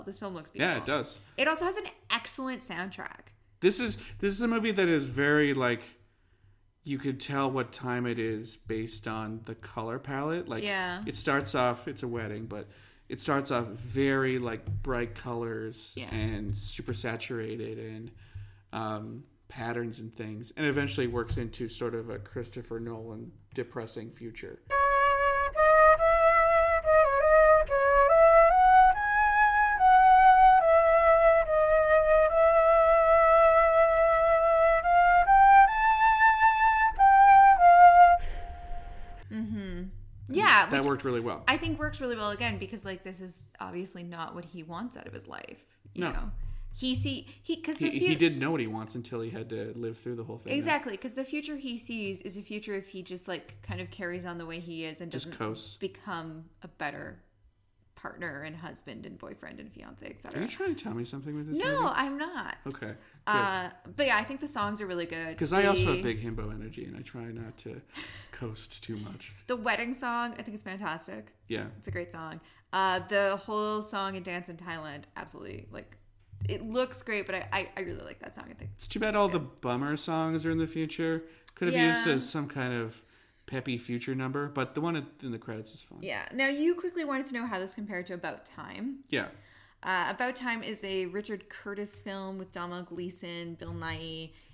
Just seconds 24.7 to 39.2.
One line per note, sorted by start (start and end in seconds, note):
24.70 25.51 C#5
25.55 25.97 D#5
25.98 26.82 E5
26.83 27.04 D#5
27.04 27.20 C#5
27.20 27.63 D#5
27.68 28.08 C#5
28.08 28.50 E5
28.50 28.92 F#5
28.94 29.77 G#5
29.77 30.60 F#5
30.60 31.44 E5
31.45 32.29 D#5
32.29 34.82 E5
34.82 35.25 F5
35.26 35.66 G5
35.66 36.93 A5
36.97 37.57 G5
37.57 38.20 F5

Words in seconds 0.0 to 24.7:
This film looks beautiful. Yeah, it does. It also has an excellent soundtrack. This is this is a movie that is very like you could tell what time it is based on the color palette. Like Yeah. it starts off it's a wedding, but it starts off very like bright colors Yeah. and super saturated and um, patterns and things, and eventually works into sort of a Christopher Nolan depressing future.